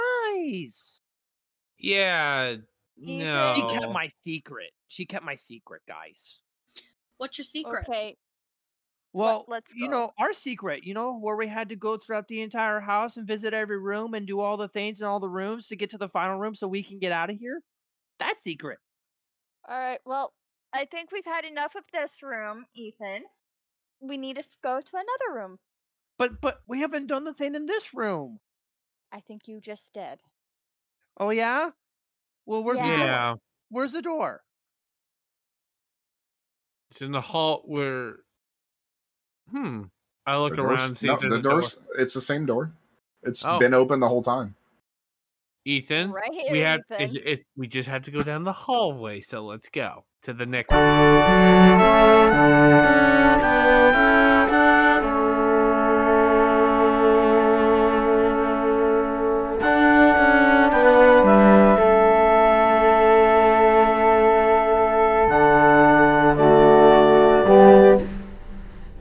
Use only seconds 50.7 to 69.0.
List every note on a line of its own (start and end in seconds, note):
50.70 51.25 D3
50.70 51.80 F#4
50.70 53.41 A4
50.70 51.77 D5
51.26 51.79 F#3
51.77 52.32 A3
51.77 52.33 C#4
51.77 52.29 E5
52.29 52.83 D3
52.29 53.92 D4
52.29 53.37 F#5
52.83 53.37 C#4
53.41 53.94 B3
53.41 53.94 B4
53.41 54.49 G5
53.92 54.48 C#4
53.92 54.46 E4
53.92 60.69 A4
54.49 55.00 D4
54.49 55.03 F#5
55.00 59.60 A3
55.00 59.59 C#4
55.00 59.60 E5
59.60 60.16 D4
59.60 61.78 D4
59.60 60.68 F#5
60.17 60.71 C#4
60.71 61.22 B3
60.71 61.77 B4
60.71 60.84 G5
60.84 61.24 F#5
61.22 61.76 G3
61.22 65.28 E5
61.77 65.27 A3
61.77 65.29 C#4
61.77 66.37 A4
65.27 67.43 D3
65.27 66.36 D4
65.27 66.35 F#5
66.35 67.44 A3
66.35 67.46 F#4
66.35 67.97 D5
67.44 67.98 G3
67.44 68.01 B3
67.44 68.00 G4